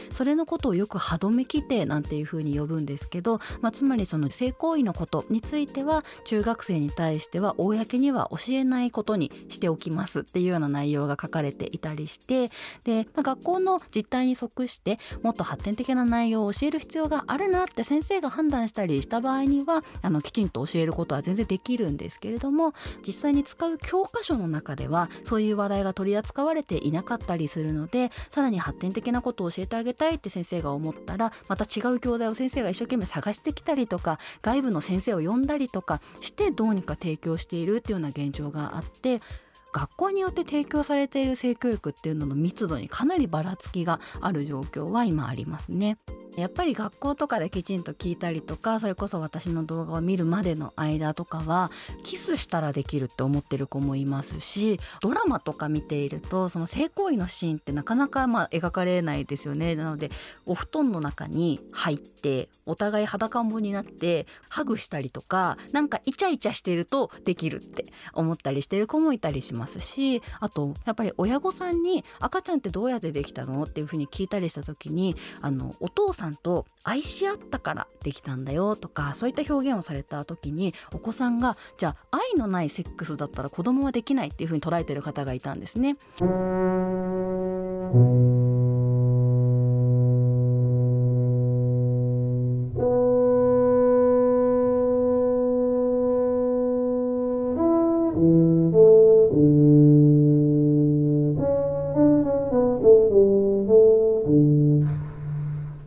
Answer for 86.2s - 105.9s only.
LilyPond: \new Staff \with { instrumentName = "tuba" } { \time 4/4 \tempo 4 = 103 fis2. b,4~ | b,1~ | b,2.~ b,16 b8.~ | b1~ |
b2.~ b8 e'8~ | e'8 e4 a4 d4.~ | d2 cis'4 d'8 cis'8 | b8 a8 g4 a4 d4 | }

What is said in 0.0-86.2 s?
それのことをよく歯止め規定なんていうふうに呼ぶんですけど、まあ、つまりその性行為のことについては中学生に対しては公には教えないことにしておきますっていうような内容が書かれていたりしてで、まあ、学校の実態に即してもっと発展的な内容を教える必要があるなって先生が判断したりした場合にはあのきちんと教えることは全然できるんですけれども実際に使う教科書の中ではそういう話題が取り扱われていなかったりするのでさらに発展的なことを教えてあげたいって先生が思ったらまた違う教材を先生が一生懸命探してきたりとか外部の先生を呼んだりとかしてどうにか提供しているっていうような現状があって学校によって提供されている性教育っていうのの密度にかなりばらつきがある状況は今ありますね。やっぱり学校とかできちんと聞いたりとかそれこそ私の動画を見るまでの間とかはキスしたらできるって思ってる子もいますしドラマとか見ているとその性行為のシーンってなかなかまあ描かれないですよね。なのでお布団の中に入ってお互い裸んぼになってハグしたりとかなんかイチャイチャしてるとできるって思ったりしてる子もいたりしますしあとやっぱり親御さんに赤ちゃんってどうやってできたの？っていうふうに聞いたりした時にあのお父さんさんと愛し合ったからできたんだよとかそういった表現をされた時にお子さんがじゃあ愛のないセックスだったら子供はできないっていうふうに捉えてる方がいたんですね。